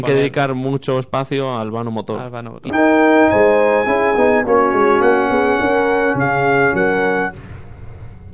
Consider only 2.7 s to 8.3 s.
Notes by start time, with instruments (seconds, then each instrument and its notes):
2.70 tuba D#4, trombone D#4, horn A#4, trumpet G5
3.30 tuba G#3, horn C5, trumpet G#5
3.85 tuba C#4, trombone E4, horn G#4
4.16 tuba B3, trombone D#4
4.44 tuba A#3, trombone C#4, horn F#4, trumpet C#5
4.72 tuba G#3
5.00 tuba A#3, trumpet F#5
5.29 tuba B3, horn G#4
5.58 tuba C#4, horn A#4
6.14 tuba C#3, horn G#4, trumpet F5
6.73 tuba F#3, horn A#4, trumpet F#5